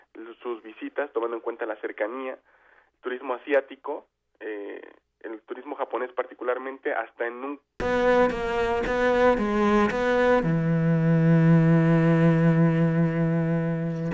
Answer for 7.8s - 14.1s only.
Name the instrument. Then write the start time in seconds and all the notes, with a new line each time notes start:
cello
7.80 B3
8.30 A#3
8.86 B3
9.37 G#3
9.90 B3
10.43 E3